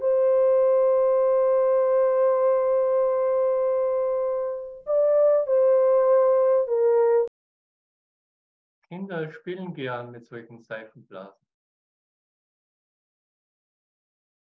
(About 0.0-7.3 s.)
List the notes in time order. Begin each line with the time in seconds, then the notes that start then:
0.00 C5
4.86 D5
5.46 C5
6.67 A#4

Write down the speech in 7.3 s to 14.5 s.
Kinder spielen gern mit solchen Seifenblasen.